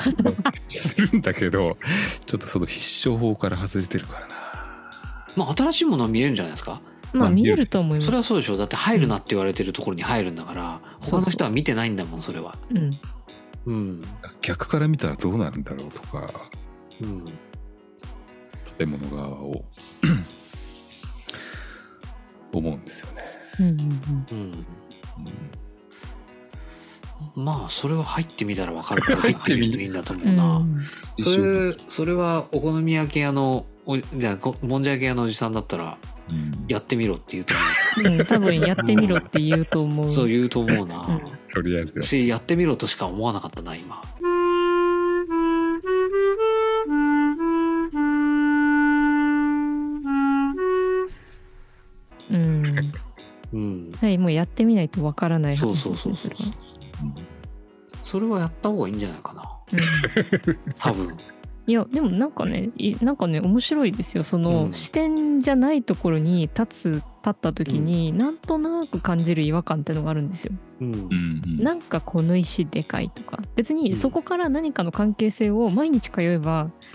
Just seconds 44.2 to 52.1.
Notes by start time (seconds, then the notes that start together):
44.20 F4
45.26 E4
45.83 F#4
46.09 G4
46.36 A4
46.85 D4
47.35 E4
47.92 D4
50.01 C#4
50.53 F#4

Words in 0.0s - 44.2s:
するんだけどちょっとその必勝法から外れてるからな。まあ新しいものは見えるんじゃないですか？まあ見えると思います。それはそうでしょ。だって入るなって言われてるところに入るんだから、そうそう他の人は見てないんだもん、それは。うんうん。逆から見たらどうなるんだろうとかうん。建物側をまあ、それは入ってみたらわかるから 入ってみるといいんだと思ううんな。うんそれ、それはお好み焼き屋の、おじゃもんじゃ焼き屋のおじさんだったら、うんやってみろって言うとうん、多分やってみろって言うと思思う。う。そう言うと思うな。とりあえずし、やってみろとしか思わなかったな、今。